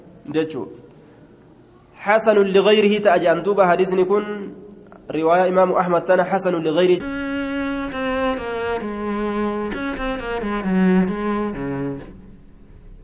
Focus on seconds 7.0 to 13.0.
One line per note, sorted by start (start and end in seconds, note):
7.00 7.91 C#4
7.92 8.37 C4
8.37 8.80 A#3
8.80 9.71 G#3
9.74 9.96 C#4
9.97 10.19 C4
10.19 10.41 A#3
10.41 10.64 G#3
10.64 11.08 F#3
11.08 11.53 G#3
11.53 11.99 C#3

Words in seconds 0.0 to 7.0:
jechuu حسن لغيره تأجي أن دوبا حديثني كن رواية إمام أحمد تنا حسن لغيره